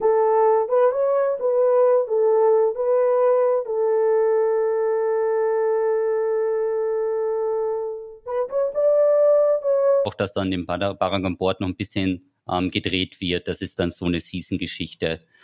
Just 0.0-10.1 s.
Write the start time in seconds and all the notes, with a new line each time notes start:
0.00 A4
0.68 B4
0.91 C#5
1.39 B4
2.07 A4
2.75 B4
3.65 A4
8.25 B4
8.49 C#5
8.74 D5
9.61 C#5